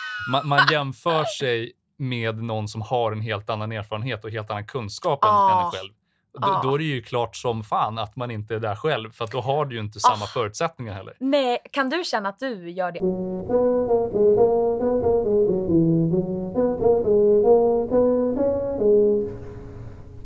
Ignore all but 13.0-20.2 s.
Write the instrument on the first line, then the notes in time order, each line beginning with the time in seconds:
tuba
13.00 F#3
13.48 B3
13.87 A#3
14.13 G#3
14.36 A#3
14.79 B3
15.02 A#3
15.24 G#3
15.47 F#3
15.67 E3
16.11 F#3
16.55 B3
16.80 A#3
17.03 G#3
17.43 A#3
17.91 B3
18.36 C#4
18.78 G#3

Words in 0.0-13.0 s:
Man, man jämför sig med någon som har en helt annan erfarenhet och helt annan kunskap än, Ah. än en själv. Då, Ah. då är det ju klart som fan att man inte är där själv, för då har du ju inte samma Ah. förutsättningar heller. Nej, kan du känna att du gör det?